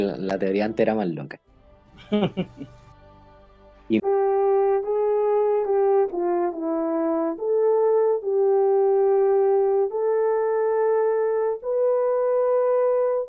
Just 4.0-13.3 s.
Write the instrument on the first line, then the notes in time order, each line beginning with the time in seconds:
horn
4.02 G4
4.83 G#4
5.65 G4
6.12 F4
6.52 E4
7.38 A4
8.22 G4
9.90 A4
11.62 B4